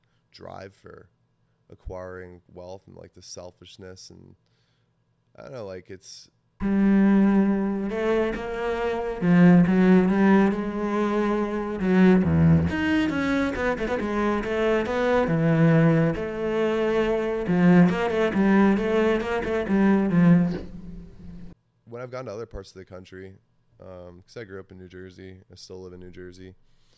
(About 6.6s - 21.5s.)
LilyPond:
\new Staff \with { instrumentName = "cello" } { \time 4/4 \tempo 4 = 138 g2. a4 | ais2 f4 fis4 | g4 gis2. | fis4 e,4 dis'4 cis'4 |
b8 a16 b16 gis4 a4 b4 | e2 a2~ | a4 f4 ais8 a8 g4 | a4 ais8 a8 g4 f4 | }